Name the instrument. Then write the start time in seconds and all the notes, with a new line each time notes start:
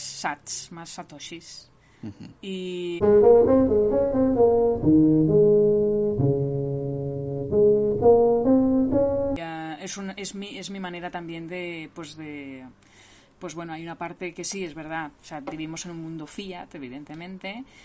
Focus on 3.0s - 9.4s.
tuba
3.00 G#3
3.22 A#3
3.47 C4
3.68 G#3
3.90 C#4
4.12 C4
4.35 A#3
4.82 D#3
5.27 G#3
6.18 C#3
7.50 G#3
8.01 A#3
8.44 C4
8.91 C#4